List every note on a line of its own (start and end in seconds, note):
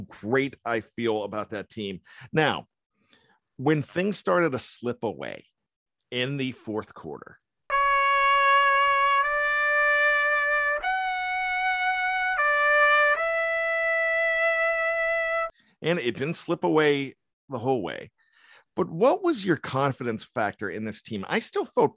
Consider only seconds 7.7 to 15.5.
7.70 9.23 C#5
9.23 10.79 D5
10.82 12.37 F#5
12.37 13.15 D5
13.15 15.49 E5